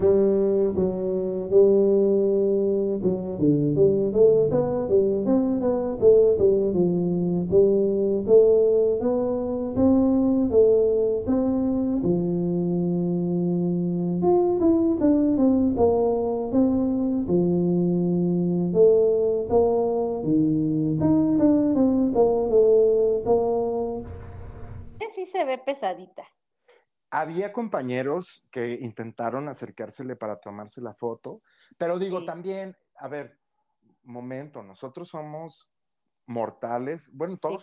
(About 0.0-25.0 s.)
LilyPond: \new Staff \with { instrumentName = "tuba" } { \time 4/4 \tempo 4 = 80 g4 fis4 g2 | fis8 d8 g8 a8 b8 g8 c'8 b8 | a8 g8 f4 g4 a4 | b4 c'4 a4 c'4 |
f2. f'8 e'8 | d'8 c'8 ais4 c'4 f4~ | f4 a4 ais4 dis4 | dis'8 d'8 c'8 ais8 a4 ais4 | }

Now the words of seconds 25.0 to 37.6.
¿eh? Sí se ve pesadita. Había compañeros que intentaron acercársele para tomarse la foto, pero digo Sí. también, a ver, momento, nosotros somos mortales, bueno, todos Sí,